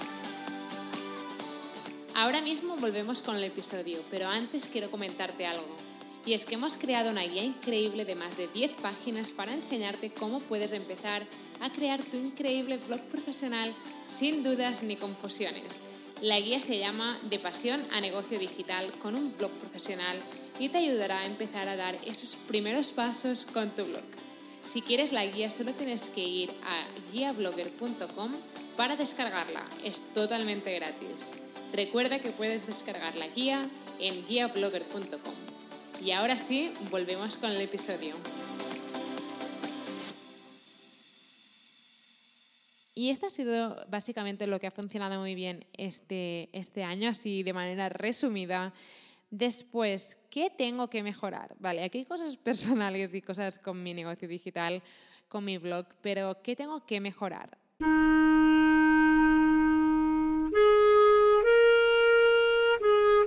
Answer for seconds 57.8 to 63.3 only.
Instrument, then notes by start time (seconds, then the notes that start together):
clarinet
57.80 D#4
60.52 G#4
61.43 A#4
62.80 G#4